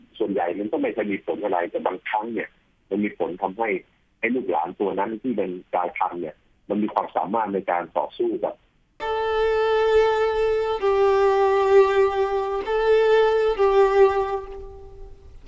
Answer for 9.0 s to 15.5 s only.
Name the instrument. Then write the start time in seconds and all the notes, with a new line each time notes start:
violin
9.00 A4
10.80 G4
12.65 A4
13.56 G4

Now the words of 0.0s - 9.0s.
ส่วนใหญ่มันก็ไม่เคยมีผลอะไรแต่บางครั้งเนี่ยมันมีผลทำให้ไอ้ลูกหลานตัวนั้นที่เป็นกลายพันธุ์เนี่ยมันมีความสามารถในการต่อสู้กับเอ่อ